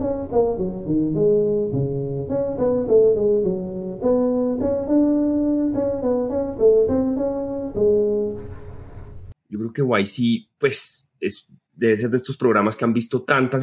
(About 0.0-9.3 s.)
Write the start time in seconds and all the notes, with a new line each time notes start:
0.00 C#4
0.31 A#3
0.57 F#3
0.85 D#3
1.14 G#3
1.72 C#3
2.29 C#4
2.58 B3
2.88 A3
3.15 G#3
3.43 F#3
4.02 B3
4.60 C#4
4.87 D4
5.74 C#4
6.02 B3
6.29 C#4
6.58 A3
6.88 C4
7.16 C#4
7.75 G#3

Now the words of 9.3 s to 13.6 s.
Yo creo que YC, pues, es, debe ser de estos programas que han visto tantas